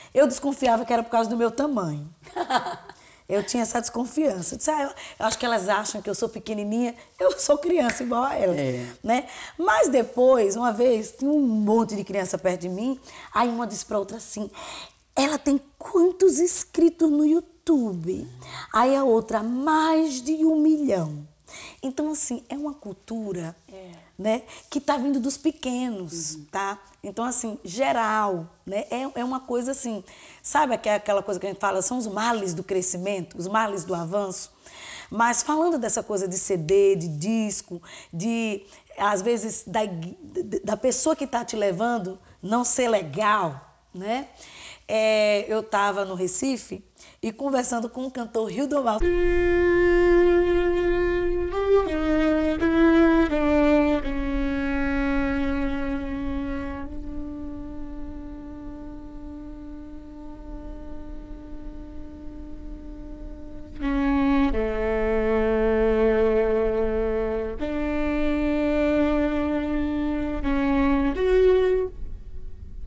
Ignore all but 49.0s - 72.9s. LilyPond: \new Staff \with { instrumentName = "viola" } { \time 4/4 \tempo 4 = 84 f'2.~ f'8 g'8 | dis'4 e'4 d'4 cis'4~ | cis'2. d'4~ | d'1~ |
d'1~ | d'8. cis'4 a2~ a16~ | a2 d'2~ | d'2 cis'4 fis'4 | }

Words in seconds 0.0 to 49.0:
Eu desconfiava que era por causa do meu tamanho. Eu tinha essa desconfiança. Eu, disse, ah, eu, acho que elas acham que eu sou pequenininha. Eu sou criança igual a elas. É. Né? Mas depois, uma vez, tinha um monte de criança perto de mim. Aí uma disse para outra assim: ela tem quantos inscritos no YouTube? Aí a outra, mais de um milhão. Então, assim, é uma cultura é. né, que está vindo dos pequenos, uhum. tá? Então, assim, geral, né? É, é uma coisa assim, sabe aquela coisa que a gente fala, são os males do crescimento, os males do avanço. Mas falando dessa coisa de CD, de disco, de, às vezes, da, da pessoa que está te levando não ser legal, né? É, eu estava no Recife e conversando com o cantor Rio do Mar.